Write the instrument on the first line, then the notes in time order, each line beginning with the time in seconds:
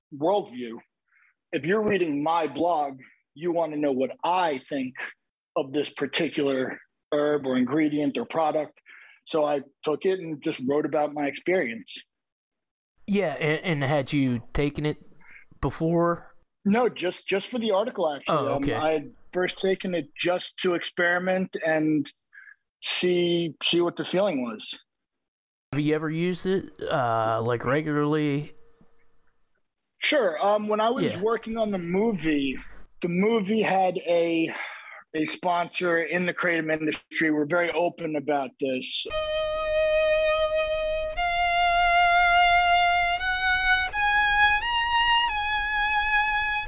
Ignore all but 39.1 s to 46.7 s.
violin
39.10 D#5
41.16 F5
43.19 F#5
43.92 G#5
44.61 A#5
45.28 G#5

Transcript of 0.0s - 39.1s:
worldview. If you're reading my blog, you want to know what I think of this particular herb or ingredient or product. So I took it and just wrote about my experience. Yeah, and, and had you taken it before? No, just just for the article. Actually, oh, okay. Um, I had first taken it just to experiment and see see what the feeling was. Have you ever used it uh, like regularly? Sure. Um, when I was yeah. working on the movie, the movie had a a sponsor in the kratom industry. We're very open about this.